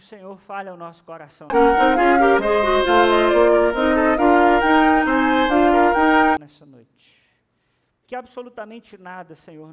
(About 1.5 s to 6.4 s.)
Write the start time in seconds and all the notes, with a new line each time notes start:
1.50 A#3 C#4 A#4 F#5
1.77 C4 D#4
1.95 C#4 F4 G#4 F5
2.19 G4 A#4
2.38 G#3 G#4 C5 D#5
2.63 F#4
2.83 A3 F4 F5
3.08 D#5
3.28 A#3 D5
3.52 A#4
3.73 C4 D#4 D#5
3.95 A4
4.17 D4 F4 A#4 F5
4.60 D#4 G5
5.05 C4 C5 G#5
5.47 D4 F4 F5
5.72 A#4
5.93 D#4 G5